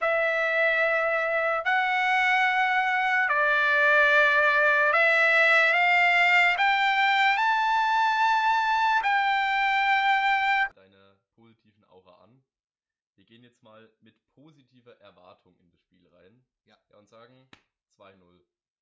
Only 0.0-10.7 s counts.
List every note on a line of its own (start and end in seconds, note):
0.01 1.64 E5
1.64 3.28 F#5
3.28 4.92 D5
4.92 5.73 E5
5.73 6.55 F5
6.57 7.37 G5
7.37 9.01 A5
9.03 10.67 G5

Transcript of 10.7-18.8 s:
deiner positiven Aura an. Wir gehen jetzt mal mit positiver Erwartung in das Spiel rein. Ja. Ja, und sagen 2-0.